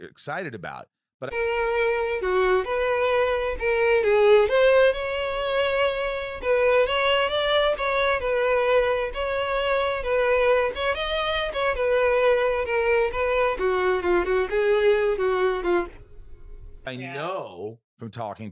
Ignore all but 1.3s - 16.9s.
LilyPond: \new Staff \with { instrumentName = "violin" } { \time 4/4 \tempo 4 = 132 ais'2 fis'4 b'4~ | b'4 ais'4 gis'4 c''4 | cis''2.~ cis''16 b'8.~ | b'16 cis''4 d''4 cis''4 b'8.~ |
b'4~ b'16 cis''2 b'8.~ | b'8. cis''8 dis''4~ dis''16 cis''8 b'4~ | b'4 ais'4 b'4 fis'4 | f'8 fis'8 gis'4. fis'4 f'8 | }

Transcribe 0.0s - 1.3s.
excited about. But